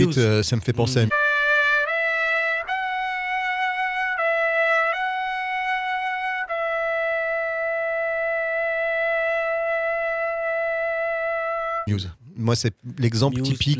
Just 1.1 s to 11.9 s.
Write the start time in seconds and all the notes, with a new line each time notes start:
1.10 D5
1.86 E5
2.67 F#5
4.17 E5
4.92 F#5
6.48 E5